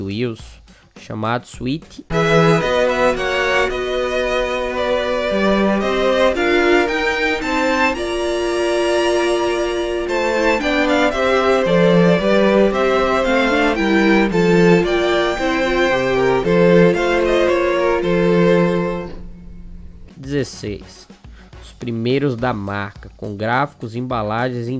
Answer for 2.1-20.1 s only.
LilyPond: <<
  \new Staff \with { instrumentName = "violin" } { \time 4/4 \tempo 4 = 113 e''4 dis''8 e''8 fis''4 dis''4~ | dis''4 d''2 dis''4 | f''4 g''4 a''4 ais''4~ | ais''2. a''4 |
g''8 f''8 e''4 d''2 | e''4 f''4 g''4 a''4 | g''2. c''4 | f''8 dis''8 cis''4 c''2 | }
  \new Staff \with { instrumentName = "violin" } { \time 4/4 b'2 cis''4 b'4~ | b'2. c''4 | ais'2 c''4 d''4~ | d''2. c''4 |
d''4 c''2 b'4 | c''2 ais'4 a'4 | d''4 c''4. ais'8 a'4 | c''4. ais'8 a'2 | }
  \new Staff \with { instrumentName = "viola" } { \time 4/4 gis'4 fis'2.~ | fis'2 g'2 | f'4 dis'2 f'4~ | f'2.~ f'8 e'8 |
d'4 g'4 a'4 g'4~ | g'4 c'8 d'8 e'4 f'4~ | f'4 e'8 f'8 g'4 f'4~ | f'1 | }
  \new Staff \with { instrumentName = "cello" } { \time 4/4 e4 b4 ais4 b4~ | b2 g4 c'4 | d'4 dis'4 c'4 ais4~ | ais2. a4 |
b4 c'4 f4 g4 | c'4 a4 g4 f4 | ais4 c'4 c4 f4 | a4 ais4 f2 | }
>>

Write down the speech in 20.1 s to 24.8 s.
16, os primeiros da marca, com gráficos embalagens em